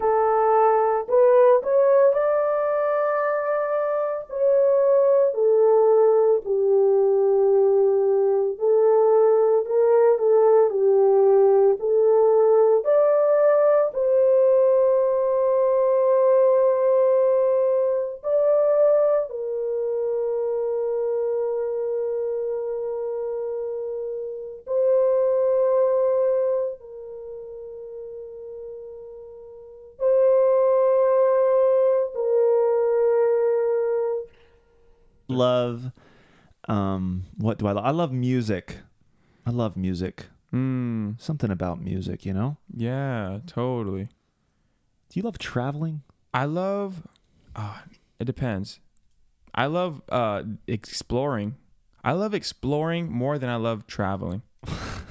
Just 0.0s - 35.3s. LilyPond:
\new Staff \with { instrumentName = "horn" } { \time 4/4 \tempo 4 = 56 a'4 b'8 cis''8 d''2 | cis''4 a'4 g'2 | a'4 ais'8 a'8 g'4 a'4 | d''4 c''2.~ |
c''4 d''4 ais'2~ | ais'2. c''4~ | c''4 ais'2. | c''2 ais'2 | }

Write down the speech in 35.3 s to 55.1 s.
love. Um. What do I love? I love music. I love music. Mm, Something about music, you know. yeah, totally. Do you love traveling? I love. Uh, it depends. I love uh, exploring. I love exploring more than I love traveling.